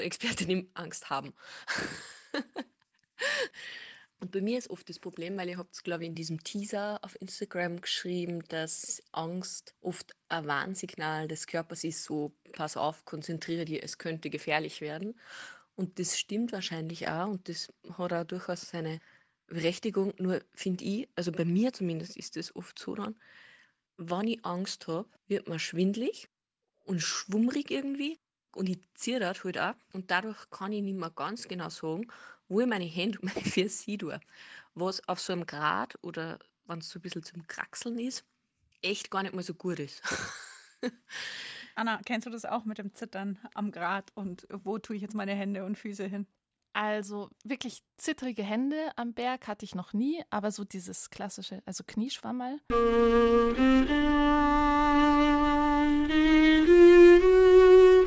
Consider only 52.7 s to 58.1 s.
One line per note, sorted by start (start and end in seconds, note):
52.70 53.54 A#3
53.56 53.84 C4
53.88 56.09 D4
56.09 56.65 D#4
56.66 57.20 F4
57.20 58.04 F#4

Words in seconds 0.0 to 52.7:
Expertin im Angst haben. Und bei mir ist oft das Problem, weil ihr habt es, glaube ich, in diesem Teaser auf Instagram geschrieben, dass Angst oft ein Warnsignal des Körpers ist, so pass auf, konzentriere dich, es könnte gefährlich werden. Und das stimmt wahrscheinlich auch und das hat auch durchaus seine Berechtigung. Nur finde ich, also bei mir zumindest ist es oft so dann, wenn ich Angst habe, wird man schwindlig und schwummrig irgendwie. Und ich ziehe das halt ab. Und dadurch kann ich nicht mehr ganz genau sagen, wo ich meine Hände und meine Füße tue. Was auf so einem Grad oder wenn es so ein bisschen zum Kraxeln ist, echt gar nicht mal so gut ist. Anna, kennst du das auch mit dem Zittern am Grat und wo tue ich jetzt meine Hände und Füße hin? Also wirklich zittrige Hände am Berg hatte ich noch nie, aber so dieses klassische, also Knieschwammerl,